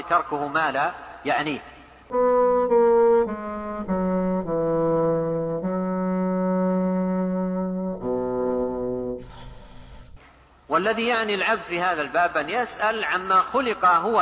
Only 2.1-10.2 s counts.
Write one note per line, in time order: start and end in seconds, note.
2.10 2.68 B3
2.68 3.25 A#3
3.25 3.84 G#3
3.87 4.44 F#3
4.44 5.61 E3
5.61 7.97 F#3
7.99 9.16 B2